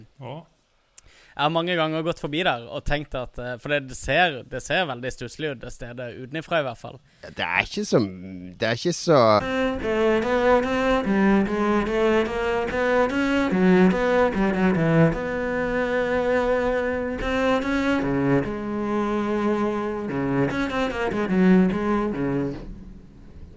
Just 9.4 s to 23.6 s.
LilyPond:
\new Staff \with { instrumentName = "cello" } { \time 4/4 \tempo 4 = 146 c'4 a4 b4 c'4 | g4 gis4 a4 ais4 | b4 cis'4 fis4 b4 | g8 fis8 e4 b2~ |
b2. c'4 | cis'4 cis4 gis2~ | gis2 cis4 cis'8 c'8 | ais8 gis8 fis4 gis4 cis4 | }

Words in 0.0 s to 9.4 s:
oh. Jeg har mange ganger gått forbi der og tenkt at uh, For det, ser, det ser veldig stusslig ut, det stedet utenfra i hvert fall. Det er ikke så, er ikke så